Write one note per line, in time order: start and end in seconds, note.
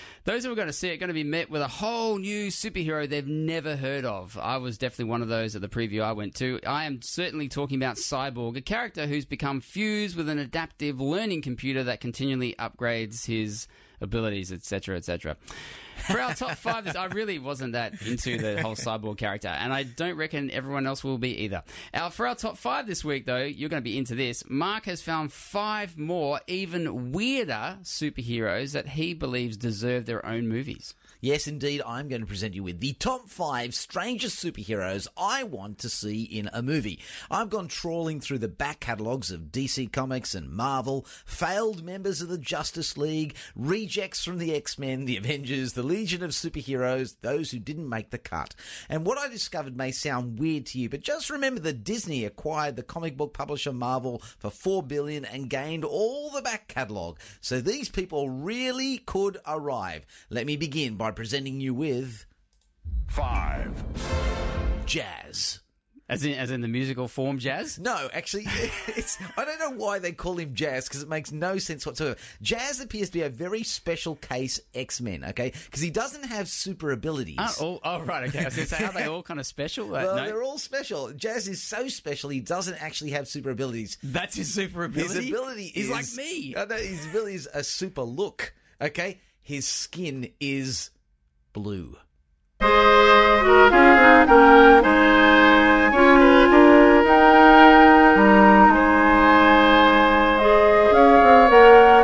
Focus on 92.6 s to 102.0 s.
92.60 93.71 G#3
92.60 93.41 G#4
92.60 93.44 C5
92.60 93.69 D#5
93.41 93.68 F#4
93.47 93.71 A#4
93.69 93.96 C#4
93.69 93.96 F4
93.69 94.27 G#4
93.69 94.25 F5
93.96 94.24 C4
93.96 94.26 D#4
94.26 94.83 A#3
94.26 94.80 C#4
94.26 94.82 A#4
94.26 94.81 G5
94.80 95.92 G#3
94.80 95.91 D#4
94.80 95.91 C5
94.80 97.04 G#5
95.91 96.47 C#4
95.91 97.05 F4
95.91 96.19 C#5
96.19 96.47 B4
96.50 97.03 D4
96.50 98.73 A#4
97.03 98.14 D#4
97.03 100.38 D#4
97.03 98.17 G5
98.15 98.68 G3
98.15 98.72 A#5
98.68 100.90 G#3
98.68 100.95 C5
98.68 100.38 G#5
100.38 101.47 G#4
100.38 100.93 D#5
100.90 101.18 C#4
100.90 102.04 C#5
100.90 101.48 F5
101.22 101.49 C4
101.47 102.04 A#3
101.47 102.03 A#4
101.47 102.04 F#5